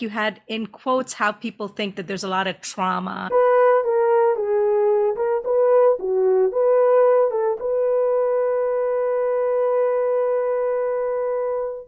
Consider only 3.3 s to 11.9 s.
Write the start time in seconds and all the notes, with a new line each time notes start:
3.30 B4
3.84 A#4
4.35 G#4
5.16 A#4
5.44 B4
5.99 F#4
6.52 B4
7.31 A4
7.59 B4